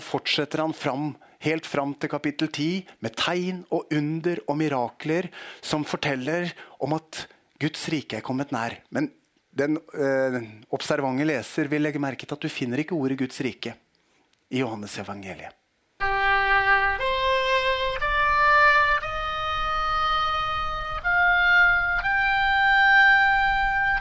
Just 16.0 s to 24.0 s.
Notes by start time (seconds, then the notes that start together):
16.00 G4
16.99 C5
18.00 D5
19.00 D#5
21.03 F5
22.02 G5